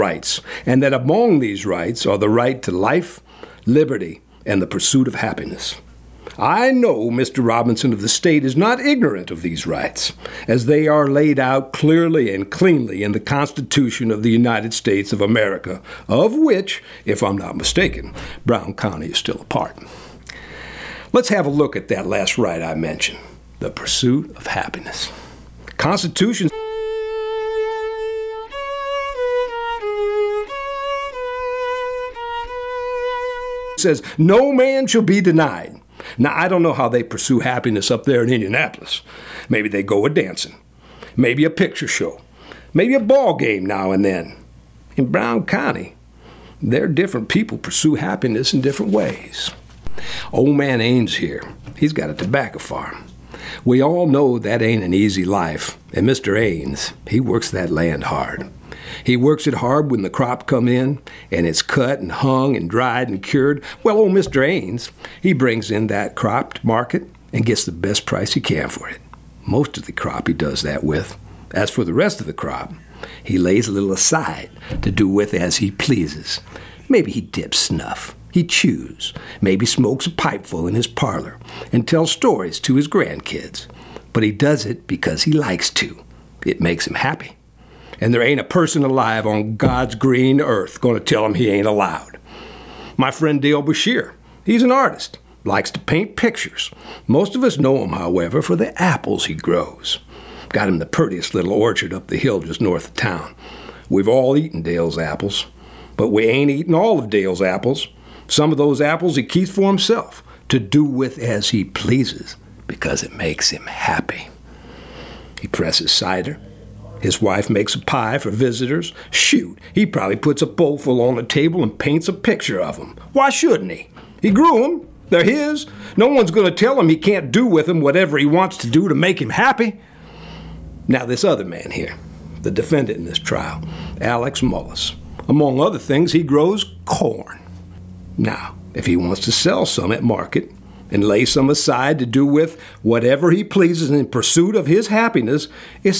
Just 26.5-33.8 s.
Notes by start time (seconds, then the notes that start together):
26.50 A4
28.51 C#5
29.15 B4
29.48 A#4
29.80 G#4
30.48 C#5
31.12 B4
32.14 A#4
32.47 B4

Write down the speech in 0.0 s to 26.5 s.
rights, and that among these rights are the right to life, liberty, and the pursuit of happiness. I know Mr. Robinson of the state is not ignorant of these rights, as they are laid out clearly and cleanly in the Constitution of the United States of America, of which, if I'm not mistaken, Brown County is still a part. Let's have a look at that last right I mentioned the pursuit of happiness. Constitution